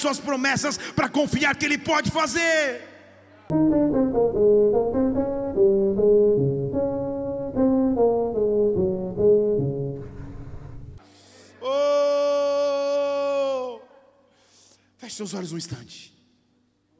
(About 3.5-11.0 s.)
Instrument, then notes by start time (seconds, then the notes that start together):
tuba
3.50 D#4
3.71 D4
3.92 C4
4.13 A#3
4.34 G#3
4.72 A#3
4.93 C4
5.14 C#4
5.55 G3
5.96 G#3
6.37 C#3
6.72 C#4
7.55 C4
7.96 A#3
8.34 G#3
8.75 F#3
9.17 G#3
9.57 C#3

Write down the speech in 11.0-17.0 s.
Oh! Feche seus olhos um instante.